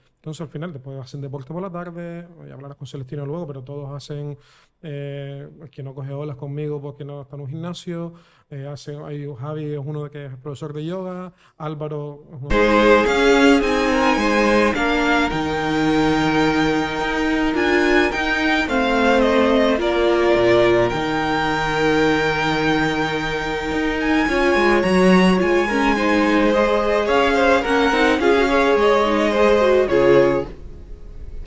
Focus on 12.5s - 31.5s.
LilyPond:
<<
  \new Staff \with { instrumentName = "violin" } { \time 4/4 \tempo 4 = 107 c''4 f''4 gis''2 | f''4 g''2.~ | g''4 gis''4 g''4 f''4 | dis''4 d''2 g''4~ |
g''1~ | g''8 gis''4. ais''4 gis''4~ | gis''4 dis''4 f''4 fis''4 | f''4 dis''2 cis''4 | }
  \new Staff \with { instrumentName = "violin" } { \time 4/4 gis'2~ gis'8 ais'8 c''4 | ais'1~ | ais'2. c''4~ | c''4 ais'2.~ |
ais'1~ | ais'4 cis''2~ cis''8 ais'8 | c''2 cis''8 c''8 ais'4 | gis'8 cis''4. c''4 gis'4 | }
  \new Staff \with { instrumentName = "viola" } { \time 4/4 dis'4 cis'4 dis'2 | d'4 dis'2.~ | dis'4 f'4 dis'4 c'4~ | c'4 f'2 dis'4~ |
dis'1~ | dis'4 f'4 fis'4 f'8 cis'8 | dis'4 gis'2 cis'8 dis'8 | f'16 fis'16 gis'4 dis'8 gis'8 fis'8 f'4 | }
  \new Staff \with { instrumentName = "cello" } { \time 4/4 gis4 cis'4 c'4 gis4 | ais4 dis2. | dis'4 d'4 dis'4 a4~ | a4 ais4 ais,4 dis4~ |
dis1 | dis'4 cis'8 gis8 fis4 gis4~ | gis2 cis'4 ais8 c'8 | cis'4 gis2 cis4 | }
>>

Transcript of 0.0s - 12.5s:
Entonces al final después hacen deporte por la tarde, voy a hablar con Celestino luego, pero todos hacen, eh, que no coge olas conmigo porque no está en un gimnasio, eh, hacen, hay, Javi es uno de que es profesor de yoga, Álvaro es uno